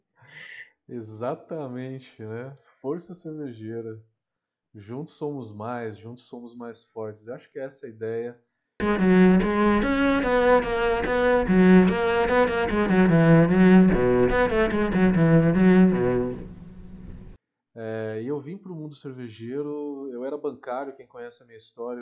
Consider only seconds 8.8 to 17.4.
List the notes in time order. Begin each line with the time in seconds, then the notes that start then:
8.80 G#3
8.99 F#3
9.42 G#3
9.82 C#4
10.22 B3
10.62 A#3
11.05 B3
11.48 F#3
11.88 A#3
12.28 B3
12.48 A#3
12.69 G#3
12.89 F#3
13.09 E3
13.48 F#3
13.94 B2
14.30 B3
14.50 A3
14.71 G#3
14.94 F#3
15.15 E3
15.53 F#3
15.92 B2